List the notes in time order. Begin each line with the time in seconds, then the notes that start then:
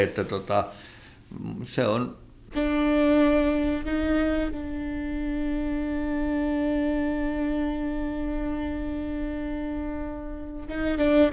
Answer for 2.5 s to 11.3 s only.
2.54 D4
3.85 D#4
4.51 D4
10.68 D#4
10.98 D4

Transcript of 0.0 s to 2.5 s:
että tota, se, on,